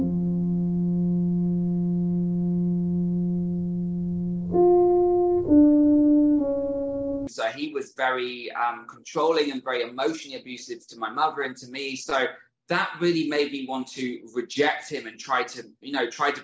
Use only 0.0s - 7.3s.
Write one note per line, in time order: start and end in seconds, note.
0.00 4.53 F3
4.53 5.44 F4
5.47 6.37 D4
6.37 7.27 C#4